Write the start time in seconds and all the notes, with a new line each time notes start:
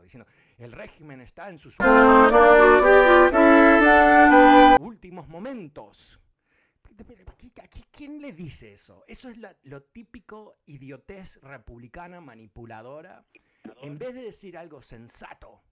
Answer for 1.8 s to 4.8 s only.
1.80 A3 C4 F4 C5
2.06 D#4
2.29 A#3 D4 D5
2.57 F#4
2.79 B3 G4
3.05 F4
3.31 C#4 E4 A4 E5
3.79 D4 F#5
4.29 B3 B4 G5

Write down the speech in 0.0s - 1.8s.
diciendo, el régimen está en sus